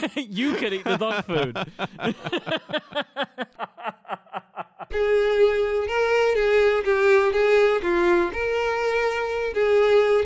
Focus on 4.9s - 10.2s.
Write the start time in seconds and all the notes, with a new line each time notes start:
4.92 G#4
5.87 A#4
6.35 G#4
6.84 G4
7.32 G#4
7.82 F4
8.32 A#4
9.53 G#4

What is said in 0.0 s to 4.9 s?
you can eat the dog food.